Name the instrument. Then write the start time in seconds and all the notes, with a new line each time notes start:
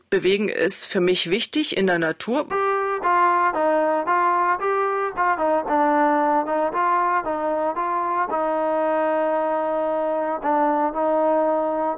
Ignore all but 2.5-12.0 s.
trombone
2.50 G4
3.03 F4
3.54 D#4
4.06 F4
4.60 G4
5.16 F4
5.38 D#4
5.68 D4
6.45 D#4
6.72 F4
7.24 D#4
7.75 F4
8.30 D#4
10.42 D4
10.93 D#4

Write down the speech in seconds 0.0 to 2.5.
bewegen ist für mich wichtig in der Natur.